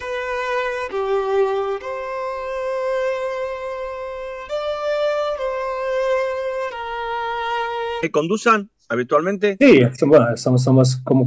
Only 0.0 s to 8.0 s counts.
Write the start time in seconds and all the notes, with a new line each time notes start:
0.00 B4
0.90 G4
1.81 C5
4.49 D5
5.37 C5
6.71 A#4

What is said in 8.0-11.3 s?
y con Dusan habitualmente? Sí, bueno, somos, somos como,